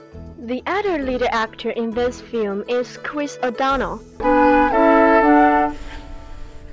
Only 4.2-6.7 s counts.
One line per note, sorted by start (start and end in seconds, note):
4.20 4.70 B3
4.20 4.70 D4
4.20 4.71 B4
4.20 4.71 G#5
4.70 5.20 C#4
4.70 5.22 E4
4.70 5.72 A4
4.70 5.21 E5
5.20 5.71 D4
5.20 5.73 D4
5.20 5.71 F#5